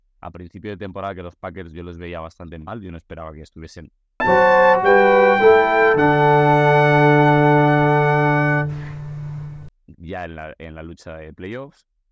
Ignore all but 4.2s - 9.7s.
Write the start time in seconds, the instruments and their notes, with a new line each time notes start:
4.20 tuba F#3, trombone F#4, horn C5, trumpet A5
4.82 tuba G3, horn B4, trumpet G5
5.40 tuba A3, trombone E4, horn A4
5.94 tuba D3, trombone D4, trumpet F#5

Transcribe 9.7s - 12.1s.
ya en la, en la lucha de playoffs.